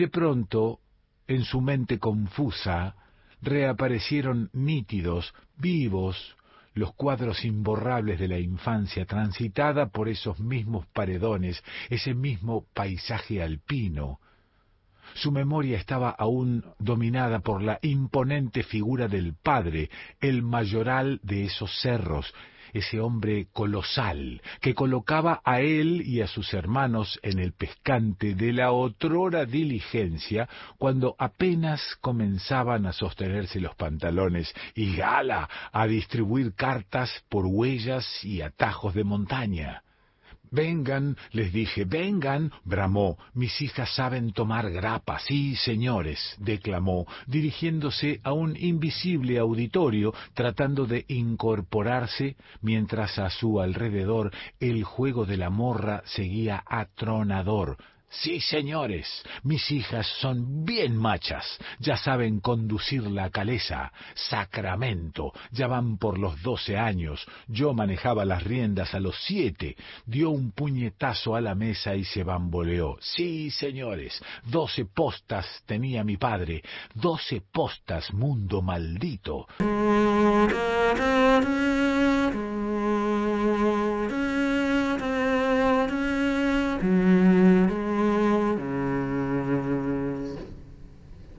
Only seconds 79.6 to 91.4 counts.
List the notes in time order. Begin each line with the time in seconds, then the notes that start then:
79.60 G#3
80.52 A#3
80.98 C4
81.42 C#4
82.32 G#3
84.09 C#4
84.99 C4
85.88 C#4
86.81 F#3
87.68 G#3
88.57 C#3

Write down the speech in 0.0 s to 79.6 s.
de pronto, en su mente confusa, reaparecieron nítidos, vivos, los cuadros imborrables de la infancia transitada por esos mismos paredones, ese mismo paisaje alpino. Su memoria estaba aún dominada por la imponente figura del padre, el mayoral de esos cerros, ese hombre colosal que colocaba a él y a sus hermanos en el pescante de la otrora diligencia cuando apenas comenzaban a sostenerse los pantalones y gala a distribuir cartas por huellas y atajos de montaña. Vengan, les dije, vengan, bramó, mis hijas saben tomar grapa, sí, señores, declamó, dirigiéndose a un invisible auditorio, tratando de incorporarse, mientras a su alrededor el juego de la morra seguía atronador, Sí, señores, mis hijas son bien machas, ya saben conducir la calesa, sacramento, ya van por los doce años, yo manejaba las riendas a los siete, dio un puñetazo a la mesa y se bamboleó. Sí, señores, doce postas tenía mi padre, doce postas, mundo maldito,